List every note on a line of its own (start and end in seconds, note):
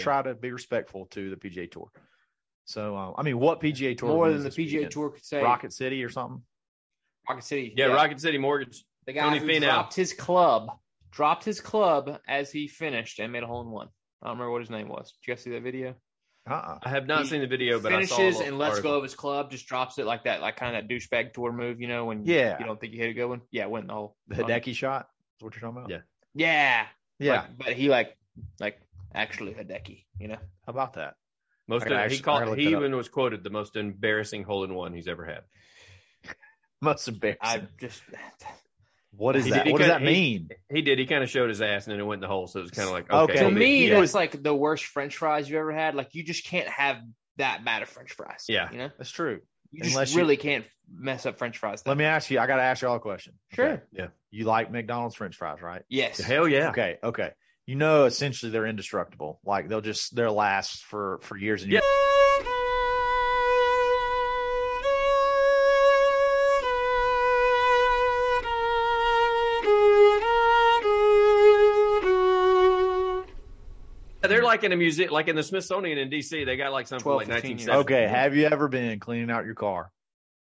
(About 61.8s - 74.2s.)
61.80 62.40 C#5
62.44 64.82 B4
64.82 66.62 C#5
66.62 68.42 B4
68.43 69.63 A#4
69.64 70.22 G#4
70.22 70.82 A#4
70.82 72.02 G#4
72.03 73.23 F#4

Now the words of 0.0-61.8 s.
try to be respectful to the PGA Tour. So uh, I mean, what PGA Tour More than the PGA weekend? Tour could say. Rocket City or something? Rocket City. Yeah, Rocket City Mortgage. The guy Tony who Finau. dropped his club, dropped his club as he finished and made a hole in one. I don't remember what his name was. Did you guys see that video? Uh-uh. I have not He seen the video, but I saw Finishes and lets article. go of his club, just drops it like that, like kind of that douchebag tour move, you know, when Yeah. you don't think you hit a good one. Yeah, went in the hole. The Hideki shot is what you're talking about? Yeah. Yeah, Yeah. Like, but he like like actually Hideki, you know. How about that? Most I gotta he called. He that up. even was quoted the most embarrassing hole in one he's ever had. Most embarrassing. I just what is He that? did- What does that kinda- he- mean? He did. He kind of showed his ass and then it went in the hole. So it was kind of like Okay. okay. to me, he that's was- like the worst French fries you've ever had. Like you just can't have that bad of French fries. Yeah. you know, That's true. you just Unless you- really can't mess up French fries. Let me ask you. I got to ask you all a question. Sure. Okay. You like McDonald's French fries, right? Yes. hell yeah. Okay. Okay. You know, essentially they're indestructible. Like they'll just they'll last for for years and years.